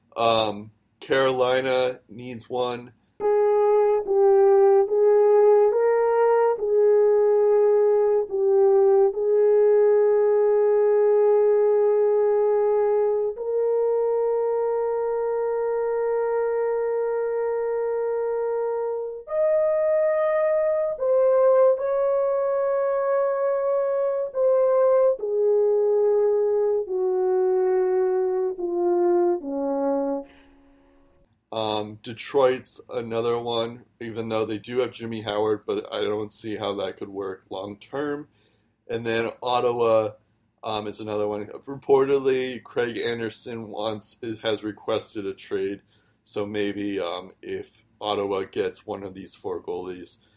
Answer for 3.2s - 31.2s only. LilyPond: \new Staff \with { instrumentName = "horn" } { \time 4/4 \tempo 4 = 71 gis'4 g'4 gis'4 ais'4 | gis'2 g'4 gis'4~ | gis'1 | ais'1~ |
ais'2. dis''4~ | dis''4 c''4 cis''2~ | cis''4 c''4 gis'2 | fis'2 f'4 cis'4 | }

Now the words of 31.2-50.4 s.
Um, Detroit's another one, even though they do have Jimmy Howard, but I don't see how that could work long term. And then Ottawa um, is another one. Reportedly, Craig Anderson wants has requested a trade, so maybe um, if Ottawa gets one of these four goalies,